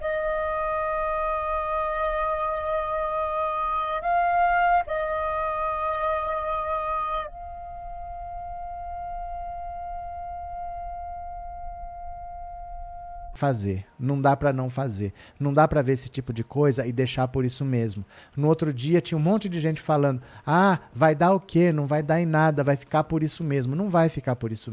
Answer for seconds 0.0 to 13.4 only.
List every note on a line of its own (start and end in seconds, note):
0.00 4.01 D#5
4.01 4.82 F5
4.86 7.26 D#5
7.26 13.35 F5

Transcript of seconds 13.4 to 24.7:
fazer. Não dá para não fazer. Não dá para ver esse tipo de coisa e deixar por isso mesmo. No outro dia tinha um monte de gente falando: "Ah, vai dar o quê? Não vai dar em nada, vai ficar por isso mesmo". Não vai ficar por isso